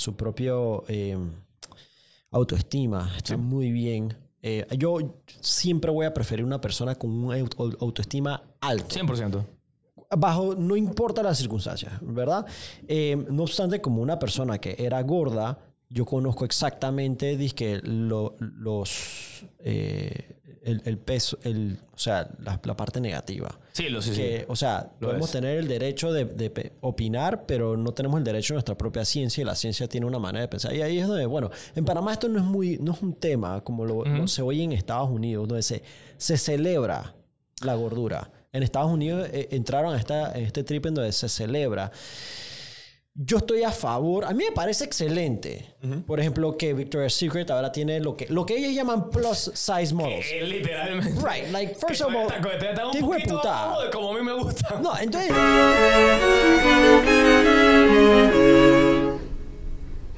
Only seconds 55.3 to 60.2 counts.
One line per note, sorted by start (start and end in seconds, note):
55.30 55.75 C#4
55.30 55.73 G#4
55.30 56.59 C#5
55.30 56.19 E5
55.75 56.17 A3
55.75 56.17 A4
56.17 56.60 A#3
56.17 56.40 F#4
56.17 57.04 F#5
56.42 56.62 E4
56.61 57.03 B3
56.61 57.02 D4
56.61 56.81 B4
56.81 57.02 A4
57.02 57.44 C4
57.02 57.66 D#4
57.02 59.17 G#4
57.02 57.24 G#5
57.24 57.44 F#5
57.44 57.87 C#4
57.44 57.87 E5
57.67 58.09 C#4
57.87 58.29 G#3
57.87 58.31 D#5
58.10 58.31 C4
58.31 59.17 C#3
58.31 59.17 E4
58.31 59.16 C#5